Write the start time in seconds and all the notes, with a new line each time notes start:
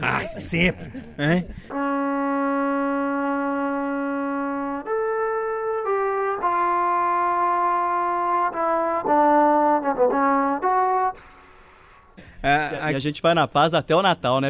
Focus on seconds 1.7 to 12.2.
1.70 C#4
4.85 A4
5.85 G4
6.41 F4
8.52 E4
9.07 D4
9.81 C#4
9.95 B3
10.11 C#4
10.61 F#4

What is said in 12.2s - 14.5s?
Ah, E a gente vai na paz até o Natal, né?